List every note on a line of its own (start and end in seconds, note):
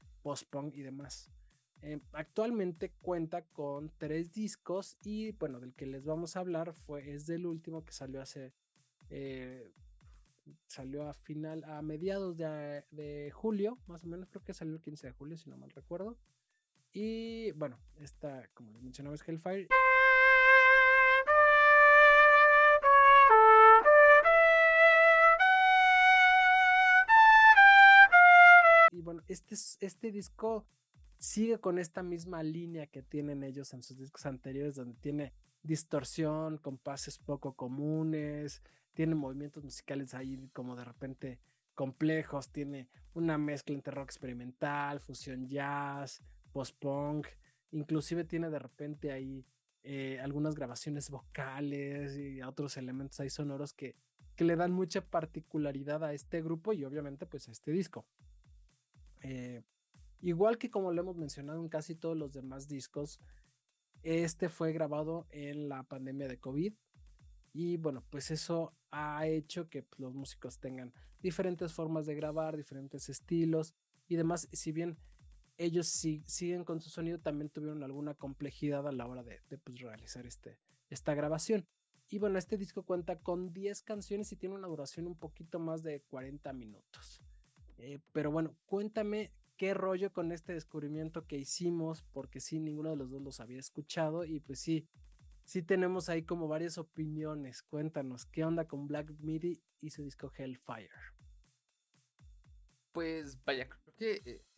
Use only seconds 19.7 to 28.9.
19.70 21.26 C5
21.27 22.82 D5
22.82 23.29 C#5
23.29 23.81 A4
23.84 24.23 D5
24.24 25.38 E5
25.38 27.07 F#5
27.07 27.55 A5
27.55 28.07 G5
28.11 28.62 F5
28.62 28.88 E5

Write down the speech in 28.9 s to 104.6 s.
Y bueno, este, este disco sigue con esta misma línea que tienen ellos en sus discos anteriores, donde tiene distorsión, compases poco comunes, tiene movimientos musicales ahí como de repente complejos, tiene una mezcla entre rock experimental, fusión jazz, post-punk, inclusive tiene de repente ahí eh, algunas grabaciones vocales y otros elementos ahí sonoros que, que, le dan mucha particularidad a este grupo y obviamente pues a este disco. Eh, igual que como lo hemos mencionado en casi todos los demás discos, este fue grabado en la pandemia de COVID y bueno, pues eso ha hecho que pues, los músicos tengan diferentes formas de grabar, diferentes estilos y demás. Si bien ellos siguen con su sonido, también tuvieron alguna complejidad a la hora de, pues, realizar este, esta grabación. Y bueno, este disco cuenta con 10 canciones y tiene una duración un poquito más de 40 minutos. Eh, pero bueno, cuéntame qué rollo con este descubrimiento que hicimos, porque sí, ninguno de los dos los había escuchado y pues sí, sí tenemos ahí como varias opiniones. Cuéntanos, ¿qué onda con Black Midi y su disco Hellfire? Pues vaya, creo que eh,